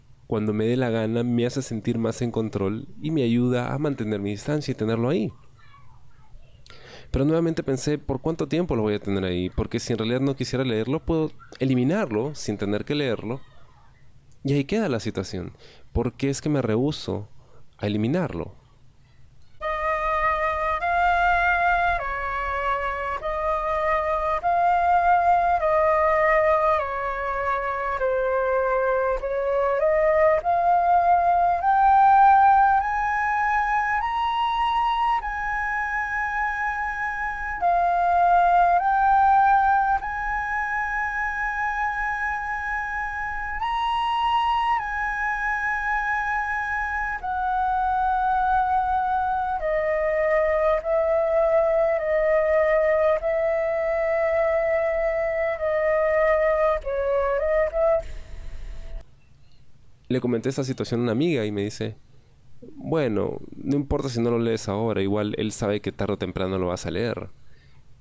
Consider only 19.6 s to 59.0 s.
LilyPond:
\new Staff \with { instrumentName = "flute" } { \time 4/4 \tempo 4 = 50 dis''4 f''4 cis''4 dis''4 | f''4 dis''4 cis''4 c''4 | cis''8 dis''8 f''4 g''4 gis''4 | ais''4 gis''2 f''4 |
g''4 gis''2. | ais''4 gis''2 fis''4~ | fis''4 dis''4 e''4 dis''4 | e''2 dis''4 cis''8 dis''16 e''16 | }